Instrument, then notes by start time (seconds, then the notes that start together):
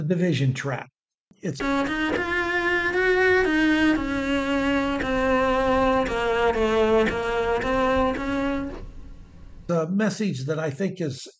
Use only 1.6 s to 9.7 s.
cello
1.60 C#4
1.87 D#4
2.16 F4
2.93 F#4
3.45 D#4
3.95 C#4
5.02 C4
6.06 A#3
6.54 A3
7.09 A#3
7.62 C4
8.16 C#4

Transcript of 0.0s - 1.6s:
division trap. It's